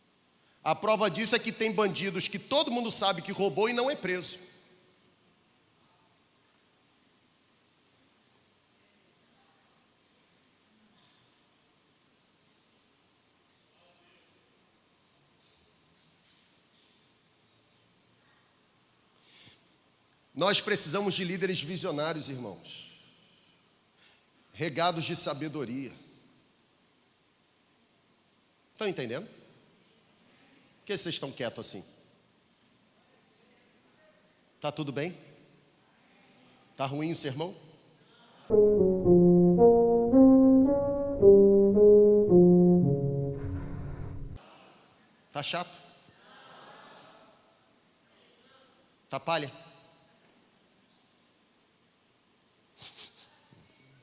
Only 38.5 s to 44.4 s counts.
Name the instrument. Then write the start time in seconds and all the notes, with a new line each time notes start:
tuba
38.50 G#3
38.77 F#3
39.05 F3
39.57 A#3
40.11 C4
40.64 C#4
41.20 G3
41.74 G#3
42.29 F3
42.82 C#3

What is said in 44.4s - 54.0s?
Tá chato? Tá palha?